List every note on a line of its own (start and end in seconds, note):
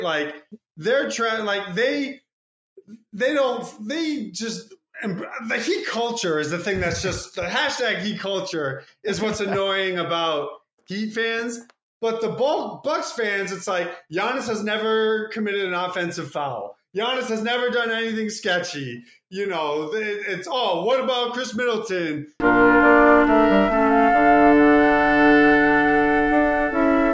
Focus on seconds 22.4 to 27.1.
22.40 22.82 A#2
22.40 23.69 D4
22.40 23.27 F4
22.40 22.82 A#4
22.82 23.25 A#3
22.82 23.25 D5
23.27 23.48 A3
23.27 23.71 A#4
23.27 23.89 E5
23.49 23.68 G3
23.68 24.11 A3
23.68 24.13 C#4
23.68 27.13 A4
23.89 24.54 F5
24.12 26.28 D3
24.12 26.71 D4
24.57 26.73 F#5
26.29 26.71 D4
26.71 27.13 C#4
26.71 27.13 E4
26.71 27.13 E5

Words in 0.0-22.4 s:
Like they're trying, like they they don't they just the heat culture is the thing that's just the hashtag heat culture is what's annoying about heat fans but the bulk bucks fans it's like Giannis has never committed an offensive foul Giannis has never done anything sketchy. You know, it's oh, what about Khris Middleton?